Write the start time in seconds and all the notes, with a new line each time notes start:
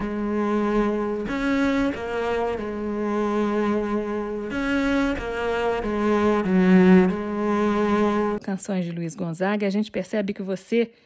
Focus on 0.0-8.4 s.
0.00 G#3
1.28 C#4
1.94 A#3
2.57 G#3
4.50 C#4
5.18 A#3
5.82 G#3
6.44 F#3
7.09 G#3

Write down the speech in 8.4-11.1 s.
Canções de Luiz Gonzaga, a gente percebe que você